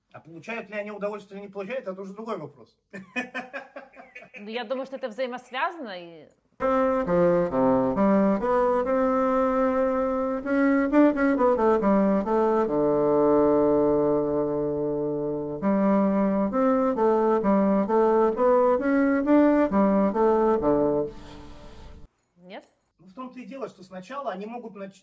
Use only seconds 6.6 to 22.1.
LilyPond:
\new Staff \with { instrumentName = "bassoon" } { \time 4/4 \tempo 4 = 133 c'4 f4 c4 g4 | b4 c'2.~ | c'8 cis'4 d'8 cis'8 b8 a8 g8~ | g8 a4 d2~ d8~ |
d1 | g2 c'4 a4 | g4 a4 b4 cis'4 | d'4 g4 a4 d4 | }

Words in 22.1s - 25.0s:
нет? Ну, в том-то и дело, что сначала они могут нач...